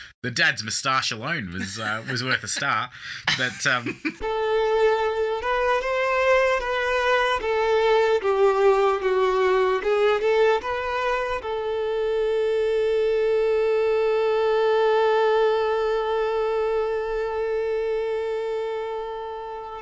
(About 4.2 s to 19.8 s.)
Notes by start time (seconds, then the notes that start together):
4.21 A4
5.41 B4
5.81 C5
6.60 B4
7.41 A4
8.21 G4
9.01 F#4
9.83 G#4
10.21 A4
10.61 B4
11.42 A4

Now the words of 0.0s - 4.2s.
the dad's moustache alone was uh, was worth a star. But um,